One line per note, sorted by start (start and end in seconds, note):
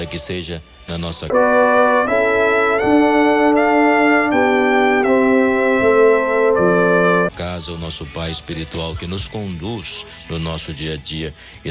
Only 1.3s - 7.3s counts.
1.30 2.06 B3
1.30 2.06 F#4
1.30 2.05 B4
1.30 2.07 D5
2.06 2.82 C#4
2.06 2.80 E4
2.06 4.32 A4
2.06 2.78 E5
2.78 5.05 D4
2.78 4.32 D4
2.78 3.53 F#5
3.55 4.30 F5
4.31 5.04 B3
4.31 5.82 G4
4.31 5.03 G5
5.03 5.79 C4
5.03 7.29 C4
5.03 6.53 E5
5.81 6.56 A3
5.81 7.29 A4
6.54 7.29 F3
6.54 7.29 D5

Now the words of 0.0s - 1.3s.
que seja na nossa